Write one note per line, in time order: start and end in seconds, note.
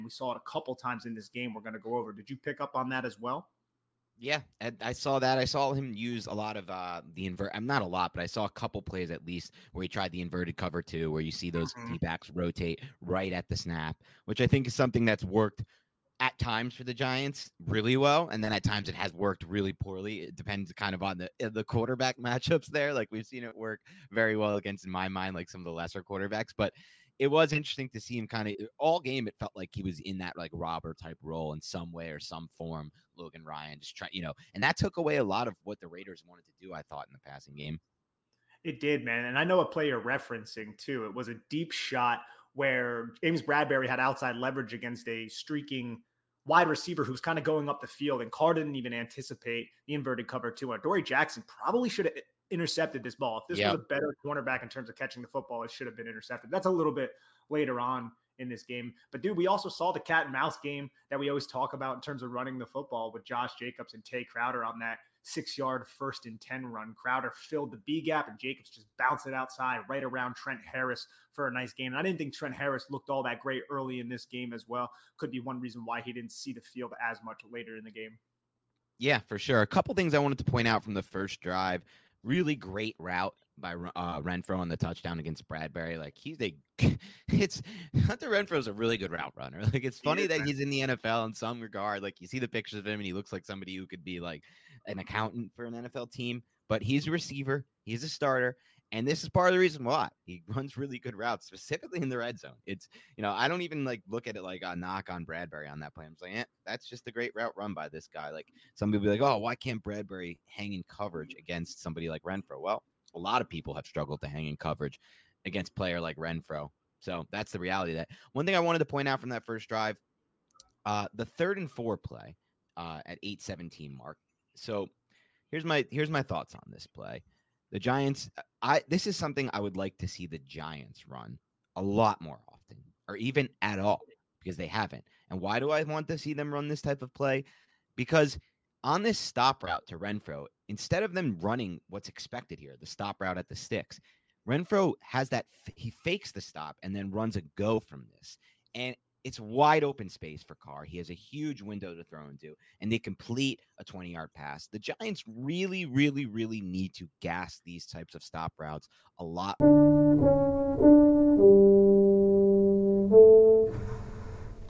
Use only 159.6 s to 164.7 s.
159.60 160.18 D4
160.21 160.78 C#4
160.81 161.37 D4
161.37 163.10 G3
163.10 163.68 A3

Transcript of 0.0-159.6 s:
We saw it a couple times in this game we're going to go over. Did you pick up on that as well? Yeah, I saw that. I saw him use a lot of uh, the invert. I'm not a lot, but I saw a couple plays at least where he tried the inverted cover too, where you see those mm-hmm. D backs rotate right at the snap, which I think is something that's worked at times for the Giants really well, and then at times it has worked really poorly. It depends kind of on the uh, the quarterback matchups there. Like we've seen it work very well against, in my mind, like some of the lesser quarterbacks, but it was interesting to see him kind of all game. It felt like he was in that like robber type role in some way or some form. Logan Ryan just trying, you know, and that took away a lot of what the Raiders wanted to do. I thought in the passing game. It did, man. And I know a player referencing too. It was a deep shot where James Bradberry had outside leverage against a streaking wide receiver who's kind of going up the field, and Carr didn't even anticipate the inverted cover two. And Dory Jackson probably should have intercepted this ball. If this yep. was a better cornerback in terms of catching the football, it should have been intercepted. That's a little bit later on in this game. But dude, we also saw the cat and mouse game that we always talk about in terms of running the football with Josh Jacobs and Tae Crowder on that six yard first and 10 run. Crowder filled the B gap and Jacobs just bounced it outside right around Trent Harris for a nice game. And I didn't think Trent Harris looked all that great early in this game as well. Could be one reason why he didn't see the field as much later in the game. Yeah, for sure. A couple things I wanted to point out from the first drive really great route by uh, Renfrow on the touchdown against Bradberry. Like he's a, it's Hunter Renfrow's a really good route runner. Like it's funny that he's in the NFL in some regard. Like you see the pictures of him and he looks like somebody who could be like an accountant for an NFL team. But he's a receiver. He's a starter, and this is part of the reason why he runs really good routes, specifically in the red zone. It's, you know, I don't even like look at it like a knock on Bradberry on that play. I'm saying, like, eh, that's just a great route run by this guy. Like some people be like, oh, why can't Bradberry hang in coverage against somebody like Renfrow? Well, a lot of people have struggled to hang in coverage against player like Renfrow. So that's the reality that. One thing I wanted to point out from that first drive, uh, the third and four play uh, at 817 mark. So here's my here's my thoughts on this play. The Giants, I this is something I would like to see the Giants run a lot more often, or even at all, because they haven't. And why do I want to see them run this type of play? Because on this stop route to Renfrow, instead of them running what's expected here, the stop route at the sticks, Renfrow has that he fakes the stop and then runs a go from this. And it's wide open space for Carr. He has a huge window to throw into, and they complete a 20 yard pass. The Giants really, really, really need to gas these types of stop routes a lot